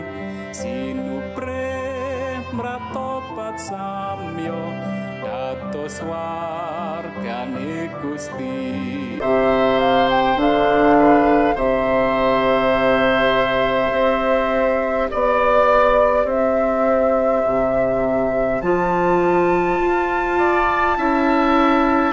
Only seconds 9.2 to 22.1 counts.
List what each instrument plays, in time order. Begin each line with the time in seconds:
9.20 bassoon C3, clarinet G4, oboe C5, flute E5
9.79 flute F5
10.10 flute G5
10.36 bassoon D3, clarinet D4, flute F5
10.98 oboe B4
11.54 bassoon C3, clarinet G4, oboe C5, flute E5
13.91 bassoon C4
15.10 bassoon B3, oboe D5, flute D5
16.24 bassoon C4, oboe C5, flute E5
17.45 bassoon C3
18.61 bassoon F3, clarinet F4, flute A5
19.81 bassoon F4
20.38 oboe D5
20.97 bassoon C#4, clarinet E4, oboe E5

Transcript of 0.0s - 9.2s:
sinupre mratobat samyo dados wargane Gusti.